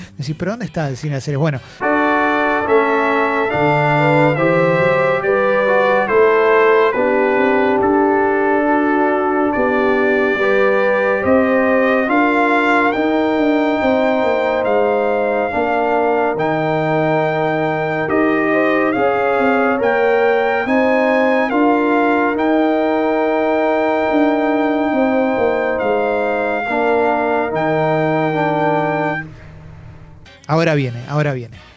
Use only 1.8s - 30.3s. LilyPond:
<<
  \new Staff \with { instrumentName = "trumpet" } { \time 4/4 \tempo 4 = 70 d''4 e''4 f''4 e''4 | d''4 c''4 b'4 a'4~ | a'4 d''2 dis''4 | f''4 g''2 f''4~ |
f''4 g''2 dis''4 | f''4 g''4 gis''4 f''4 | g''1 | f''2 g''2 | }
  \new Staff \with { instrumentName = "horn" } { \time 4/4 a'2~ a'8 b'8 c''4 | b'4 a'4 g'2 | fis'4 g'4 b'4 c''4 | ais'2 c''2 |
ais'2.~ ais'8 c''8 | cis''2 c''4 ais'4~ | ais'2. c''4~ | c''4 ais'2. | }
  \new Staff \with { instrumentName = "trombone" } { \time 4/4 fis'4 cis'4 d'4 g'4~ | g'8 fis'8 e'4 d'2~ | d'2 g'2 | f'4 dis'2. |
d'4 dis'2 g'4 | gis'4 ais'4 dis'4 f'4 | dis'1~ | dis'4 d'4 dis'4 d'4 | }
  \new Staff \with { instrumentName = "tuba" } { \time 4/4 d'4 a4 d4 e8 fis8 | g4 a4 b8 c'8 d'4~ | d'4 b4 g4 c'4 | d'4 dis'8 d'8 c'8 ais8 gis4 |
ais4 dis2 dis'4 | cis'8 c'8 ais4 c'4 d'4 | dis'2 d'4 c'8 ais8 | gis4 ais4 dis2 | }
>>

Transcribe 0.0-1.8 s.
decís, pero ¿dónde está el cine y series? Bueno,